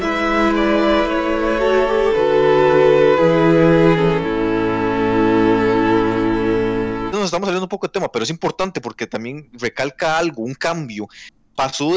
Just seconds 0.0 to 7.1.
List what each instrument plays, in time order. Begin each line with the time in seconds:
0.00 cello G#3, viola E4, violin B4 E5
0.55 violin D5
1.04 cello A3, violin C#5
1.58 viola F#4, violin A4
1.87 viola G4
2.13 cello D3, viola F#4, violin B4
3.17 cello E3, viola E4, violin G#4
3.96 viola C#4, violin A4
4.22 cello A2, violin E4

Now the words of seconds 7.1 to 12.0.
nos estamos saliendo un poco de tema, pero es importante porque también recalca algo, un cambio. Pasó